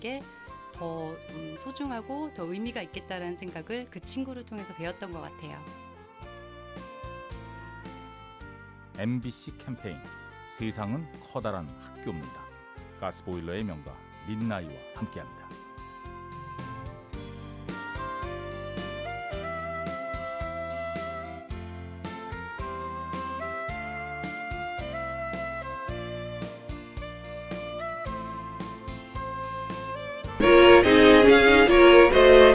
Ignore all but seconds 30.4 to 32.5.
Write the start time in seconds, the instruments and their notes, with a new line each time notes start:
30.40 cello A#3, viola F4, violin A#4 C#5
30.83 cello C4, viola D#4, violin G#4 D#5
31.21 viola C#4
31.29 cello C#4, violin F5
31.47 viola D#4
31.66 cello A#3, viola F4, violin A#4 C#5
32.11 cello A3, viola F#4, violin C5 D#5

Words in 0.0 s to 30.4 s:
게더 음, 소중하고 더 의미가 있겠다라는 생각을 그 친구를 통해서 배웠던 것 같아요. MBC 캠페인 세상은 커다란 학교입니다. 가스보일러의 명가 민나이와 함께합니다.